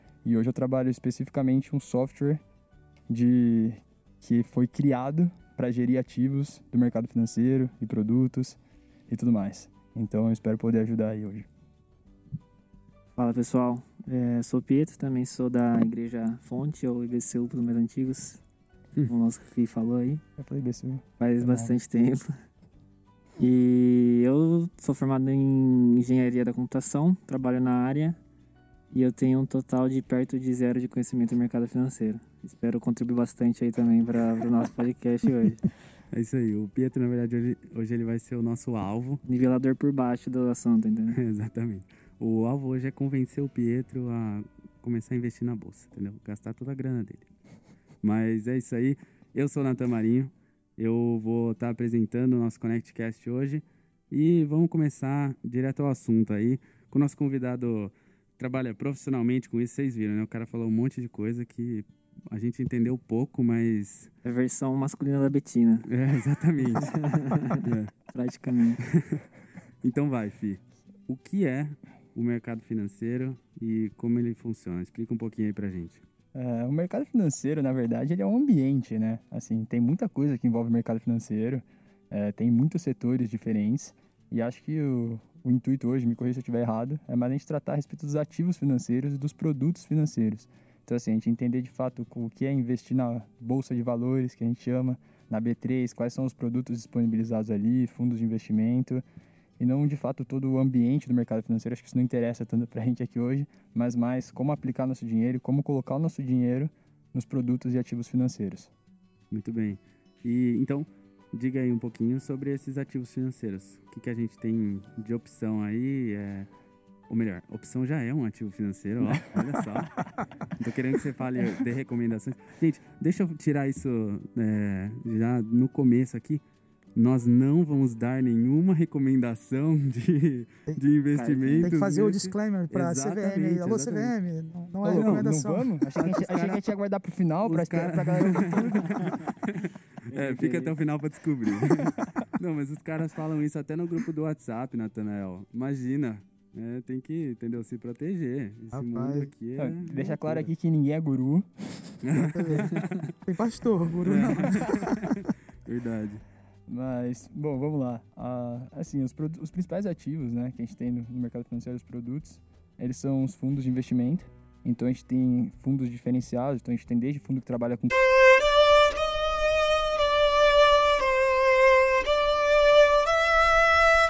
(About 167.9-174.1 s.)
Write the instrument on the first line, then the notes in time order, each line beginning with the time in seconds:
violin
167.90 C5
168.39 D5
168.96 D#5
169.98 D5
171.00 C5
172.05 D5
173.06 E5